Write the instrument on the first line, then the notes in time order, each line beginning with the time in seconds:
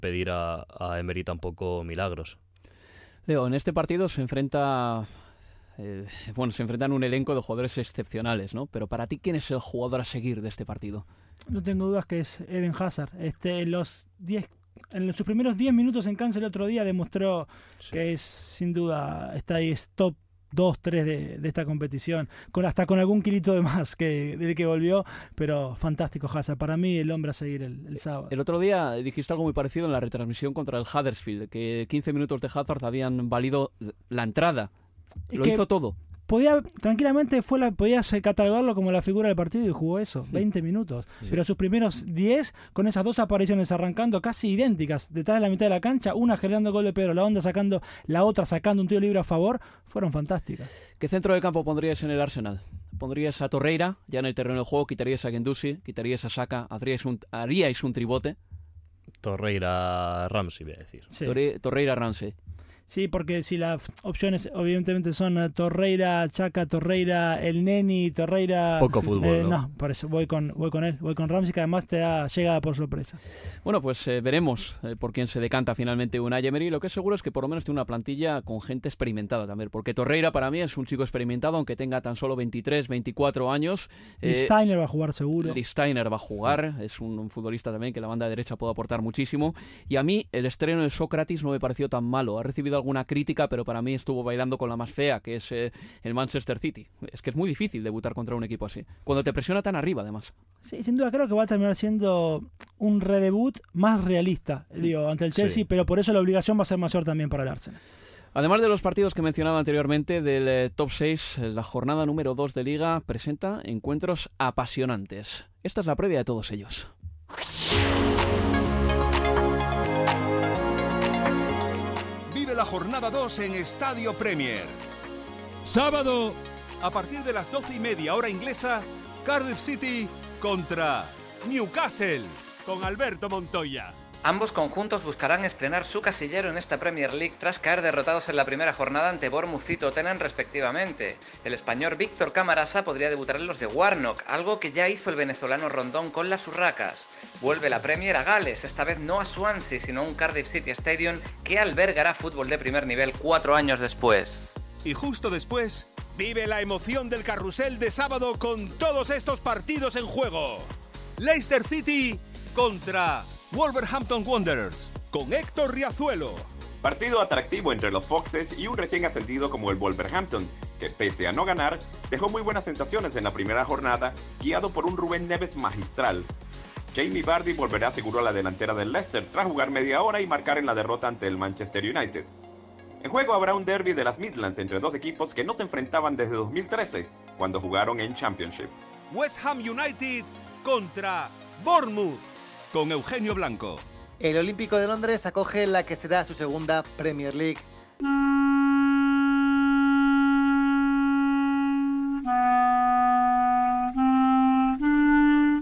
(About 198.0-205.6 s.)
clarinet
198.00 C#4
202.23 B3
203.93 C4
204.78 D4